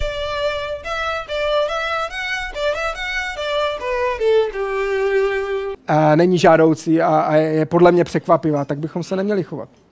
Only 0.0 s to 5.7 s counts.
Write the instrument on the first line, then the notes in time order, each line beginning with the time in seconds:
violin
0.00 D5
0.84 E5
1.28 D5
1.68 E5
2.10 F#5
2.54 D5
2.74 E5
2.94 F#5
3.36 D5
3.80 B4
4.18 A4
4.52 G4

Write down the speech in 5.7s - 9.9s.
není žádoucí a, a je podle mě překvapivá, tak bychom se neměli chovat.